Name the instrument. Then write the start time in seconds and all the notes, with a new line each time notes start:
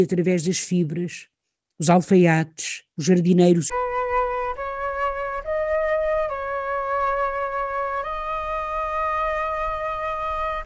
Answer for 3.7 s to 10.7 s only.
flute
3.70 B4
4.56 C#5
5.44 D#5
6.29 C#5
8.03 D#5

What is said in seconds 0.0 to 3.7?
através das fibras. Os alfaiates, os jardineiros